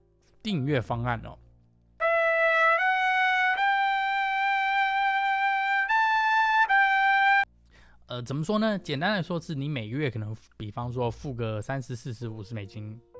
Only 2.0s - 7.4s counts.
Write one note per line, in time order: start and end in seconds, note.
2.00 2.78 E5
2.78 3.56 F#5
3.56 5.89 G5
5.89 6.66 A5
6.68 7.44 G5